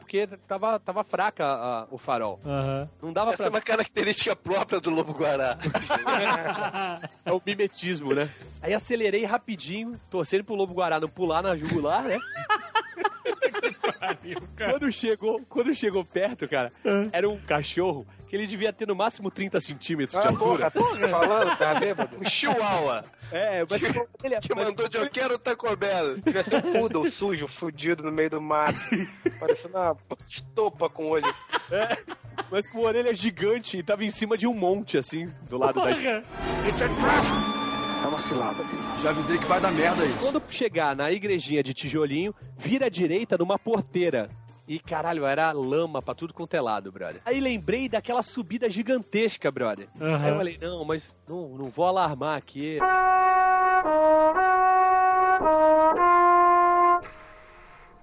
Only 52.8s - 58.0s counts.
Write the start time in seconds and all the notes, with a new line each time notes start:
52.80 F#4
53.84 D#4
54.35 F#4
55.43 D#4
55.96 F4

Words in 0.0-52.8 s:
porque tava, tava fraca a- o farol. Aham. Não dava Essa é pra uma característica própria do lobo guará. É o mimetismo, né? Aí acelerei rapidinho, torcendo pro Lobo Guará não pular na jugular, né? quando chegou, quando chegou perto, cara, era um cachorro que ele devia ter no máximo 30 centímetros de Ah, porra, altura. tô falando, tá bêbado? Um chihuahua É, mas ele, que mas- mandou de eu quero Taco Bell. Devia ser um poodle sujo, fudido no meio do mato. Parecendo uma estopa com olho. é, mas com orelha gigante e tava em cima de um monte, assim, do lado da. Porra. It's a trap! É uma cilada. Já avisei que vai dar merda isso. Quando chegar na igrejinha de tijolinho, vira à direita numa porteira. E caralho, era lama pra tudo quanto é lado, brother. Aí lembrei daquela subida gigantesca, brother. Aham. Aí eu falei, não, mas não, não vou alarmar aqui,